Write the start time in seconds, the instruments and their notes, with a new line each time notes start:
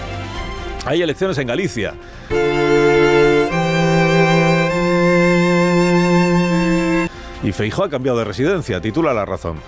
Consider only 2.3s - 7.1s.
2.30 cello D3, viola F4, violin A4 F5
3.47 cello E3, viola G4, violin C5 G5
4.69 cello F3, viola F4, violin A5
6.50 viola E4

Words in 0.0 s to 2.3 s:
Hay elecciones en Galicia.